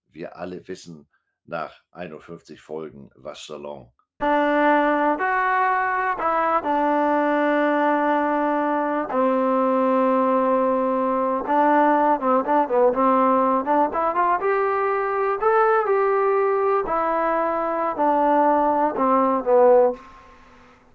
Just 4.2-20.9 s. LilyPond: \new Staff \with { instrumentName = "trombone" } { \time 4/4 \tempo 4 = 122 d'2 fis'2 | e'4 d'2.~ | d'2 c'2~ | c'2~ c'8. d'4~ d'16~ |
d'16 c'8 d'8 b8 c'4. d'8 e'16~ | e'16 f'8 g'2 a'4 g'16~ | g'4.~ g'16 e'2~ e'16 | d'2 c'4 b4 | }